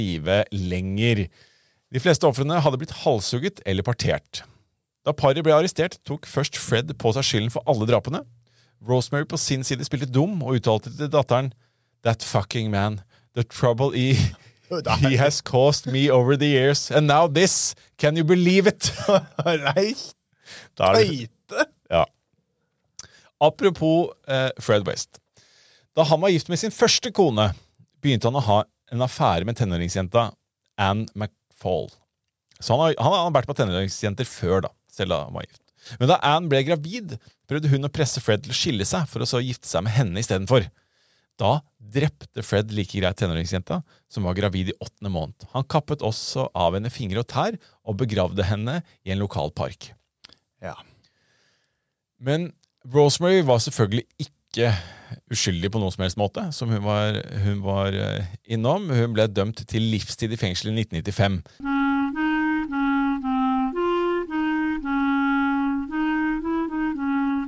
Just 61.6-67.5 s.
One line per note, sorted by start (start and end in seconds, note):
61.60 62.12 C#4
62.12 62.65 D#4
62.67 63.19 C#4
63.19 63.72 C4
63.72 64.26 F4
64.26 64.80 D#4
64.80 65.87 C#4
65.87 66.40 D#4
66.40 66.67 E4
66.67 66.94 D#4
66.94 67.47 C#4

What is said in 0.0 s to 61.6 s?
live lenger. De fleste ofrene hadde blitt halshugget eller partert. Da paret ble arrestert, tok først Fred på seg skylden for alle drapene. Rosemary på sin side spilte dum og uttalte til datteren That fucking man. The trouble he, he has caused me over the years. And now this. Can you believe it? Nei, tøyte! ja. Apropos eh, Fred West. Da han var gift med sin første kone, begynte han å ha en affære med tenåringsjenta Anne McFall. Så han har, han har vært på tenåringsjenter før, da, selv da han var gift. Men da Anne ble gravid, prøvde hun å presse Fred til å skille seg, for å så gifte seg med henne istedenfor. Da drepte Fred like greit tenåringsjenta, som var gravid i åttende måned. Han kappet også av henne fingre og tær, og begravde henne i en lokal park. Ja. Men Rosemary var selvfølgelig ikke uskyldig på noen som helst måte, som hun var, hun var eh, innom. Hun ble dømt til livstid i fengsel i 1995.